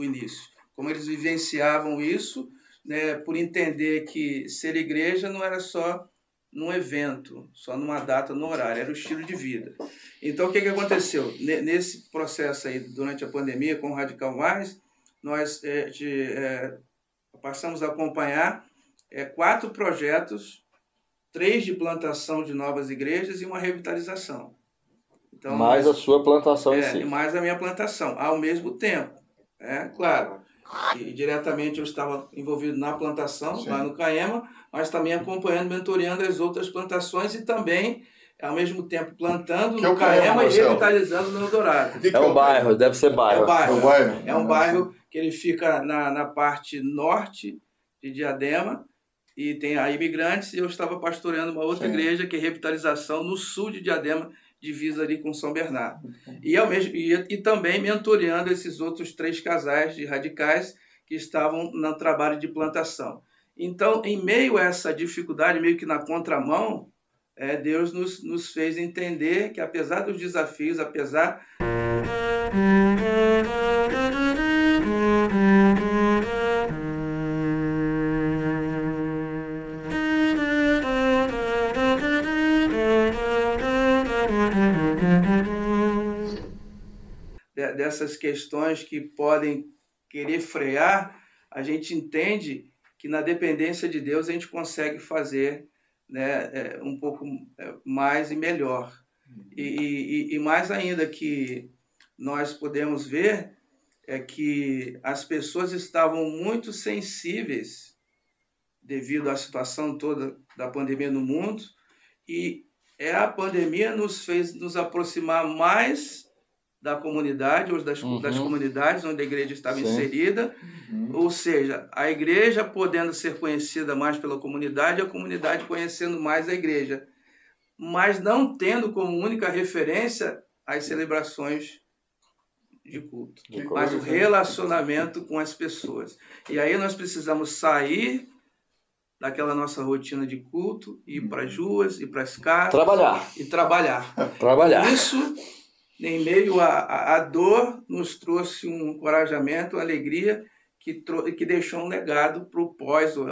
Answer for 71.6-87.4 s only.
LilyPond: \new Staff \with { instrumentName = "cello" } { \time 4/4 \tempo 4 = 130 ais,4 ais4 g4 a4 | ais4 c'8 cis'8 dis'4 gis4 | g4 gis4 ais4 dis4~ | dis1~ |
dis2 dis'4 d'4 | c'4 ais4 c'8 d'8 dis'4 | a4 ais4 c'4 ais8 gis8 | g8 dis8 f8 g8 gis2 | }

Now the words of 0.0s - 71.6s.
início, como eles vivenciavam isso, né, por entender que ser igreja não era só num evento, só numa data, no horário, era o estilo de vida. Então, o que, que aconteceu? Nesse processo aí, durante a pandemia, com o Radical Mais, nós é, de, é, passamos a acompanhar é, quatro projetos, três de plantação de novas igrejas e uma revitalização. Então, mais a sua plantação é, em si. Mais a minha plantação, ao mesmo tempo. É claro. E diretamente eu estava envolvido na plantação, Sim. lá no Caema, mas também acompanhando, mentoreando as outras plantações e também, ao mesmo tempo, plantando que é no é Caema, e revitalizando no Eldorado. é um bairro, deve ser bairro. É um bairro, é um bairro, é um bairro que ele fica na, na parte norte de Diadema, e tem a imigrantes, e eu estava pastoreando uma outra Sim. igreja, que é revitalização, no sul de Diadema, divisa ali com São Bernardo. E, ao mesmo, e, e também mentoreando esses outros três casais de radicais que estavam no trabalho de plantação. Então, em meio a essa dificuldade, meio que na contramão, é, Deus nos, nos fez entender que, apesar dos desafios, apesar